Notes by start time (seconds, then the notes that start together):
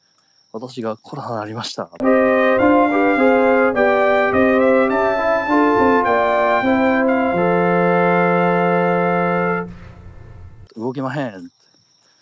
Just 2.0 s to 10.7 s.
2.00 C4 G4 C5 D#5
2.58 D4 F4 F5
2.89 G4 B4
3.16 C4 G#4 C5
3.73 B3 G4 D5 G5
4.32 C4 C5 D#5
4.59 E5
4.88 C#4 E5 A5
5.17 E4
5.47 D4 F4 A4
5.78 C4
6.04 A#3 D5 G5
6.61 C4 E4 C5
7.07 F5
7.32 F3 A4